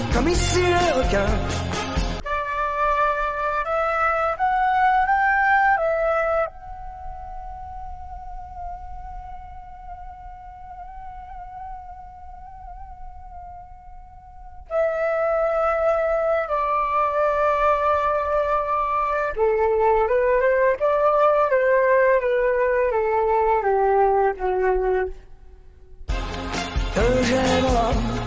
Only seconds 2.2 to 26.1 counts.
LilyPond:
\new Staff \with { instrumentName = "flute" } { \time 4/4 \tempo 4 = 84 d''2 e''4 fis''4 | g''4 e''4 fis''2~ | fis''1~ | fis''1~ |
fis''4. e''2~ e''8 | d''1 | a'4 b'8 c''8 d''4 c''4 | b'4 a'4 g'4 fis'4 | }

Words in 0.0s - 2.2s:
comme ici les requins,